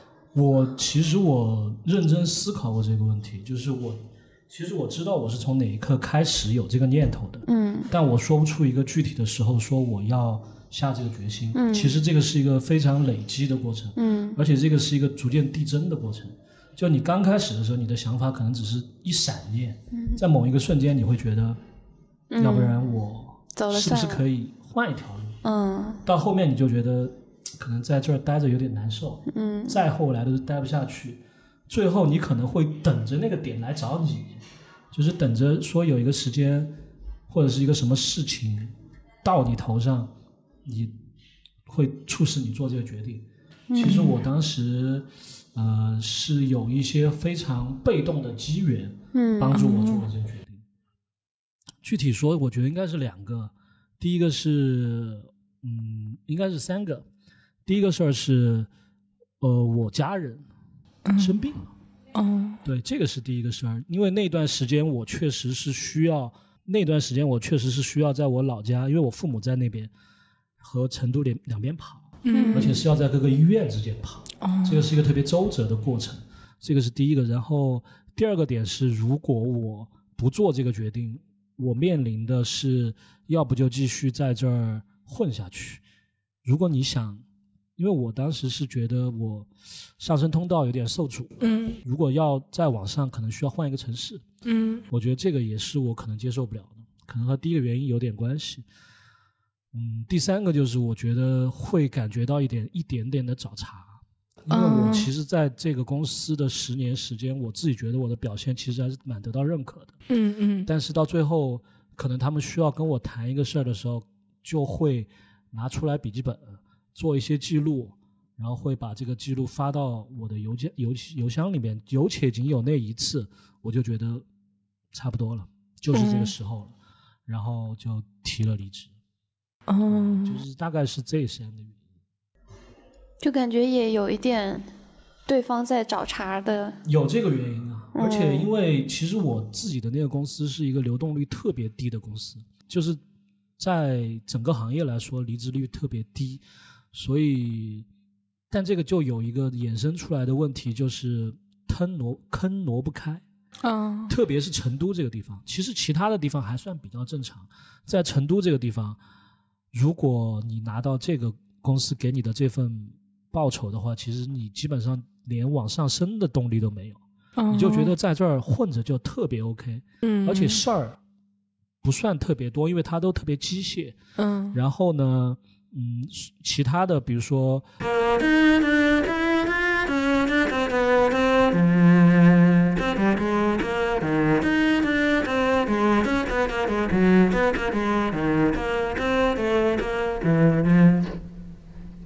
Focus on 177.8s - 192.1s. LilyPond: \new Staff \with { instrumentName = "cello" } { \time 4/4 \tempo 4 = 145 ais4 dis'4 d'4 e'4 | f'4 cis'4 d'8 c'8 b4 | c'4 f2. | c'8 g8 gis4 ais4 dis4 |
dis'4 d'4 c'4 gis4 | cis'8 b8 ais8 gis8 fis4 b8 ais8 | gis4 dis4 ais4 c'4 | a4 ais4 e4 f4 | }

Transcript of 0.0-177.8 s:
我其实我认真思考过这个问题，就是我其实我知道我是从哪一刻开始有这个念头的，嗯。但我说不出一个具体的时候说我要下这个决心。嗯。其实这个是一个非常累积的过程，嗯。而且这个是一个逐渐递增的过程。就你刚开始的时候，你的想法可能只是一闪念，在某一个瞬间，你会觉得，嗯。要不然我是不是可以换一条路？嗯。到后面你就觉得可能在这儿待着有点难受，嗯。再后来都待不下去，最后你可能会等着那个点来找你，就是等着说有一个时间或者是一个什么事情到你头上，你会促使你做这个决定。其实我当时呃是有一些非常被动的机缘嗯帮助我做了这个决定。具体说，我觉得应该是两个。第一个是，嗯，应该是三个。第一个事儿是，呃，我家人生病了。哦，对，这个是第一个事儿，因为那段时间我确实是需要，那段时间我确实是需要在我老家，因为我父母在那边和成都两两边跑，嗯。而且是要在各个医院之间跑，哦这个是一个特别周折的过程，这个是第一个。然后第二个点是，如果我不做这个决定，我面临的是要不就继续在这儿混下去。如果你想，因为我当时是觉得我上升通道有点受阻，嗯如果要再往上，可能需要换一个城市。嗯我觉得这个也是我可能接受不了的，可能和第一个原因有点关系。嗯，第三个就是我觉得会感觉到一点一点点的找茬，因为我哦其实在这个公司的十年时间，我自己觉得我的表现其实还是蛮得到认可的。嗯嗯但是到最后，可能他们需要跟我谈一个事儿的时候，就会拿出来笔记本做一些记录，然后会把这个记录发到我的邮件邮邮箱里面。有且仅有那一次，我就觉得差不多了，就是这个时候了，然后就提了离职，嗯，就是大概是这三的原因。就感觉也有一点对方在找茬的。有这个原因啊，嗯而且因为其实我自己的那个公司是一个流动率特别低的公司，就是在整个行业来说离职率特别低，所以，但这个就有一个衍生出来的问题，就是坑挪坑挪不开，嗯特别是成都这个地方，其实其他的地方还算比较正常，在成都这个地方，如果你拿到这个公司给你的这份报酬的话，其实你基本上连往上升的动力都没有。你就觉得在这儿混着就特别 OK，、嗯，而且事儿 不算特别多，因为它都特别机械。嗯然后呢，嗯，其他的比如说